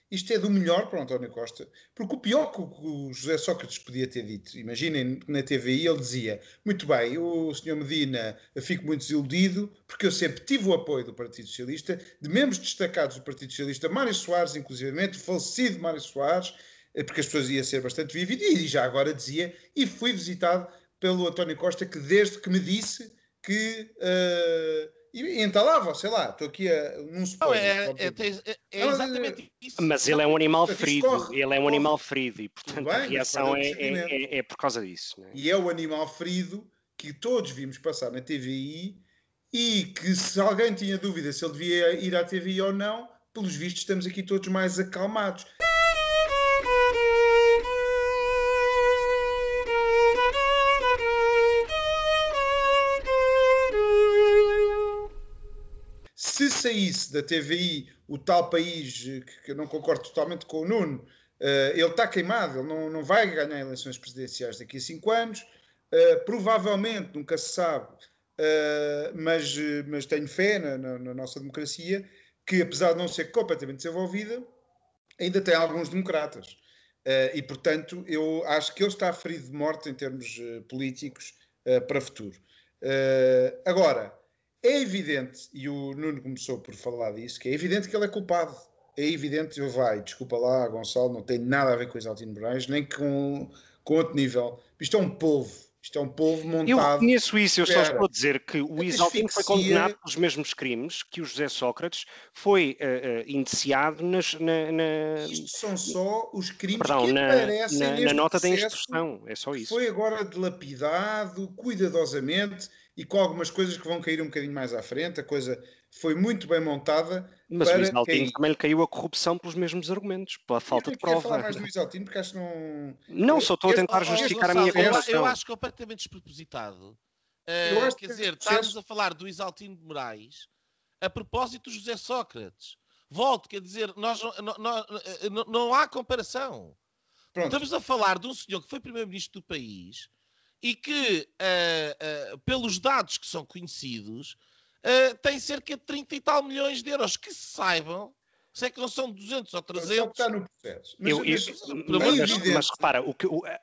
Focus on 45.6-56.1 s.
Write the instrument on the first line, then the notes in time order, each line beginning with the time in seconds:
violin
45.60 E5
45.94 D#5
46.28 C#5
46.64 B4
46.92 A#4
47.63 B4
49.66 A#4
50.15 B4
50.32 C#5
50.80 B4
50.97 A#4
51.69 D#5
52.33 C#5
53.05 C5
53.71 G#4